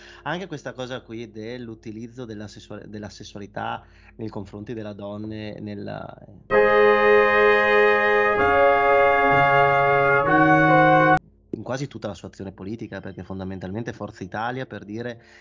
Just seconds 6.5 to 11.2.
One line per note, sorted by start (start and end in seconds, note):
6.50 8.38 G#3
6.50 10.26 G#4
6.50 8.37 C5
6.50 8.38 D#5
8.37 9.31 C#4
8.37 10.68 C#5
8.37 10.25 F5
9.31 10.23 C#3
10.23 11.17 D#3
10.23 11.17 F#4
10.23 11.17 F#5
10.68 11.15 C5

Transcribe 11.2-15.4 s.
in quasi tutta la sua azione politica, perché fondamentalmente Forza Italia, per dire,